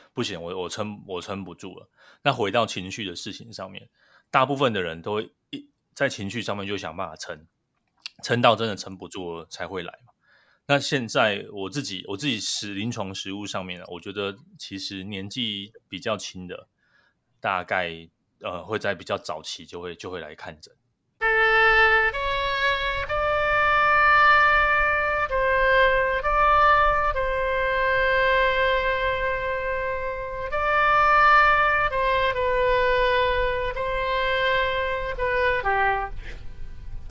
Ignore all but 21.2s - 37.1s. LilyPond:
\new Staff \with { instrumentName = "oboe" } { \time 4/4 \tempo 4 = 129 a'2 cis''2 | d''1~ | d''8. c''2 d''4~ d''16~ | d''8. c''2.~ c''16~ |
c''1 | d''2. c''4 | b'2. c''4~ | c''2 b'4 g'4 | }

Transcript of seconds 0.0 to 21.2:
不行，我我撑我撑不住了。那回到情绪的事情上面，大部分的人都会一在情绪上面就想办法撑，撑到真的撑不住了才会来嘛。那现在我自己我自己是临床实务上面呢，我觉得其实年纪比较轻的，大概呃会在比较早期就会就会来看诊。